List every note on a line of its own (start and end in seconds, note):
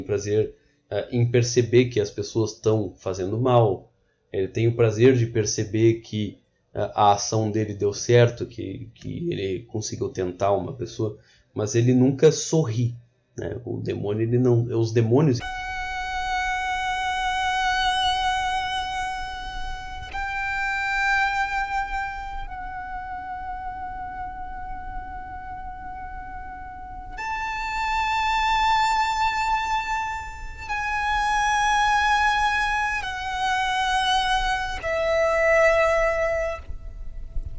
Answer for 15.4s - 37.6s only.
15.40 20.11 F#5
20.12 22.47 G5
22.47 27.17 F#5
27.17 30.69 A5
30.69 33.02 G#5
33.02 34.79 F#5
34.82 36.59 E5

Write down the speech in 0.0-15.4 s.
o prazer uh, em perceber que as pessoas estão fazendo mal, ele tem o prazer de perceber que a ação dele deu certo, que, que ele conseguiu tentar uma pessoa, mas ele nunca sorri. Né? O demônio, ele não, os demônios